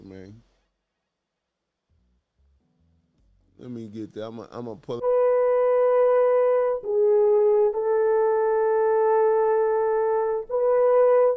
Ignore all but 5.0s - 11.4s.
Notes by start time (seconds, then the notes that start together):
5.00 B4
6.83 G#4
7.73 A4
10.49 B4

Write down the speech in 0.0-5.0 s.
man. Let me get that. I'm gonna I'm pull